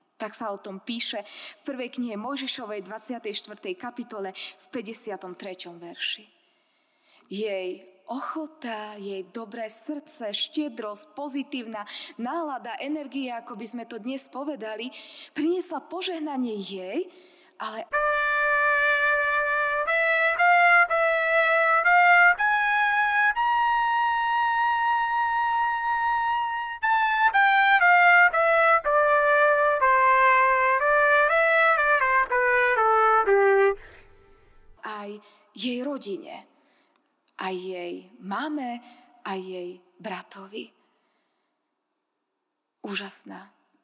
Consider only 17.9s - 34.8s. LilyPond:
\new Staff \with { instrumentName = "trumpet" } { \time 4/4 \tempo 4 = 121 d''1 | e''4 f''4 e''2 | f''4 gis''2 ais''4~ | ais''1~ |
ais''2 a''4 g''4 | f''4 e''4 d''2 | c''2 d''4 e''4 | d''8 c''8 b'4 a'4 g'4 | }